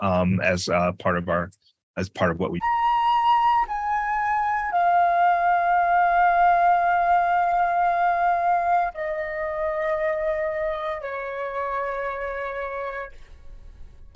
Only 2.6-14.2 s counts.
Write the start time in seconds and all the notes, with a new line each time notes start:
2.60 A#5
3.68 G#5
4.71 F5
8.93 D#5
11.01 C#5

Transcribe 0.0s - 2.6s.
um, as uh, part of our as part of what we